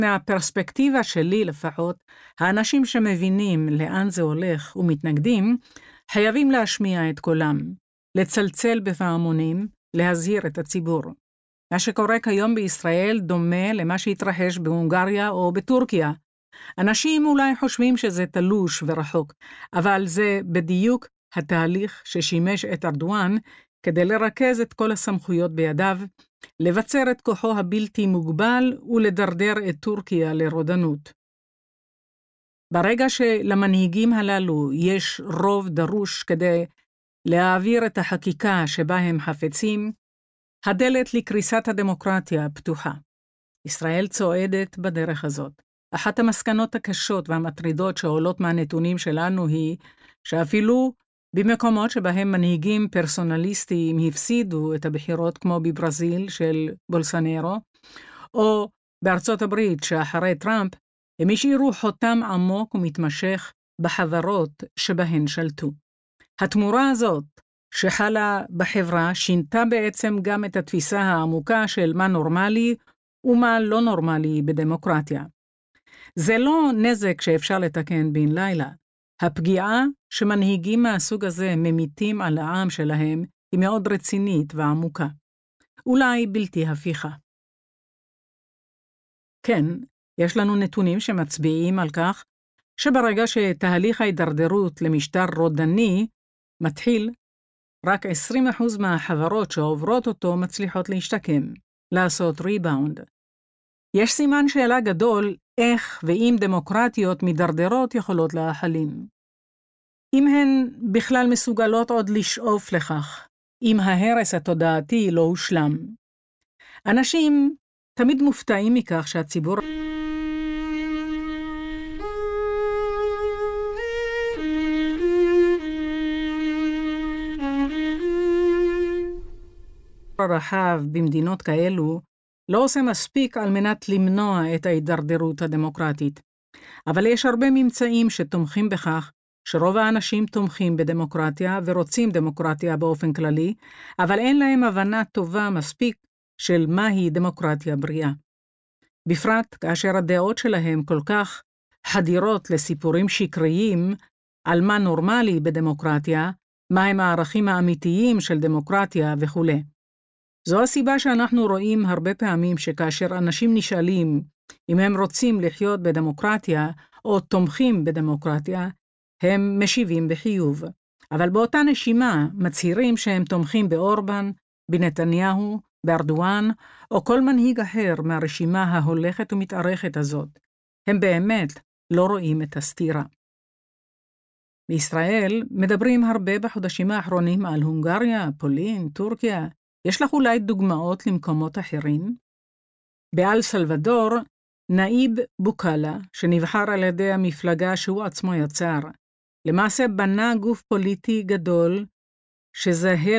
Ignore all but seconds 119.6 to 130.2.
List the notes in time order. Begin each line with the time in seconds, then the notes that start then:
119.60 D#4
121.99 G#4
123.78 A#4
124.36 D#4
124.98 F4
125.58 D#4
127.39 C#4
127.69 D#4
127.99 F4